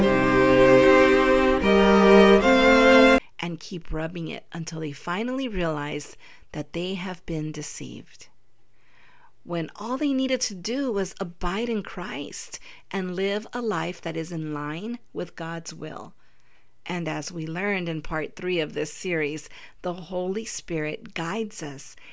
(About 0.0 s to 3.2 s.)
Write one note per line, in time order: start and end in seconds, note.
0.00 0.84 C3
0.00 1.60 G4
0.00 1.58 C5
0.06 1.63 D#4
0.84 1.61 C4
1.60 2.40 G3
1.60 2.42 G4
1.60 2.39 A#4
1.60 2.41 D#5
2.40 3.18 A3
2.40 3.18 C4
2.40 3.18 C5
2.40 3.18 F5